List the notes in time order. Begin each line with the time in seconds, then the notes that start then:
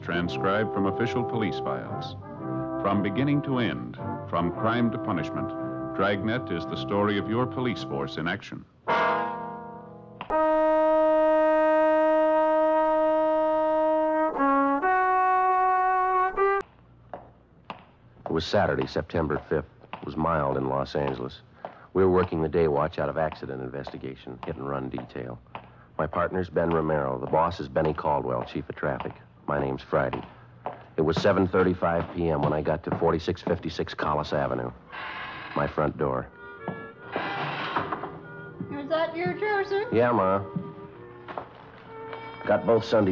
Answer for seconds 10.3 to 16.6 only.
10.30 D#4
14.37 C#4
14.82 F#4
16.36 G4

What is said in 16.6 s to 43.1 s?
It was Saturday, September 5th. It was mild in Los Angeles. We were working the day watch out of accident investigation, hit and run detail. My partner's Ben Romero. The boss is Benny Caldwell, chief of traffic. My name's Friday. It was 7:35 p.m. when I got to 4656 Collis Avenue. My front door. Is that you, Joseph? Yeah, Ma. Got both Sunday